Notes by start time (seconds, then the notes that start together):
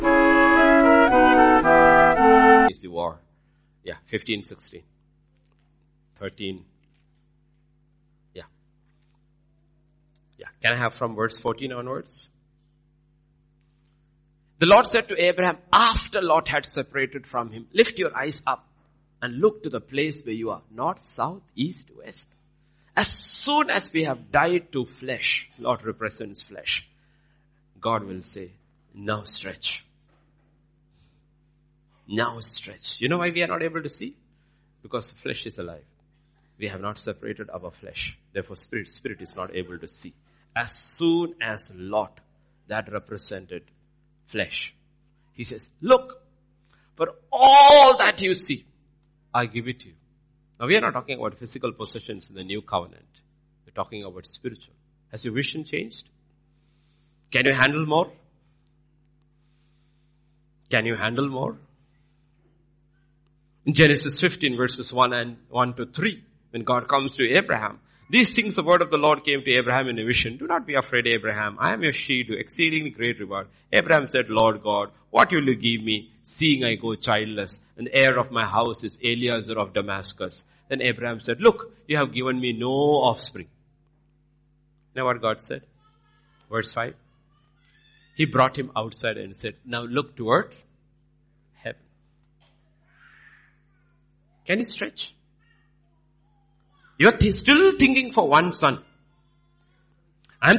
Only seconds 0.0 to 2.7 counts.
0.00 C#3 E4 G#4 C#5
0.56 C#4 E5
0.83 A#4
1.05 B2 D#4 B4 F#5
1.36 A4
1.61 E3 B3 G4 E5
2.15 A3 C4 A4 F#5